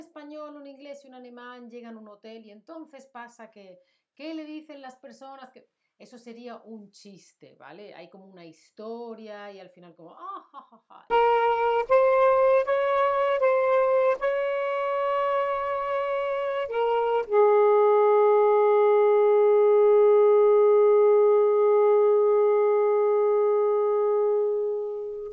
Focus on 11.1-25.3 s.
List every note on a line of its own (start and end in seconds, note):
11.10 11.85 A#4
11.88 12.65 C5
12.65 13.39 C#5
13.39 14.16 C5
14.19 16.68 C#5
16.68 17.25 A#4
17.26 25.32 G#4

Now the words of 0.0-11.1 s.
español, un inglés y un alemán llegan a un hotel y entonces pasa que, ¿qué le dicen las personas? Que, eso sería un chiste, ¿vale? Hay como una historia y al final como, ah, ja, ja, ja,